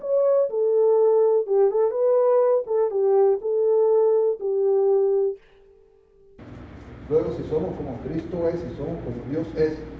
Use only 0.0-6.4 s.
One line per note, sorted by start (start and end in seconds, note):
0.00 0.49 C#5
0.49 1.46 A4
1.46 1.71 G4
1.71 1.91 A4
1.91 2.64 B4
2.66 2.90 A4
2.90 3.39 G4
3.41 4.38 A4
4.39 5.37 G4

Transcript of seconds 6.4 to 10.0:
Luego, si somos como Cristo es, si somos como Dios es,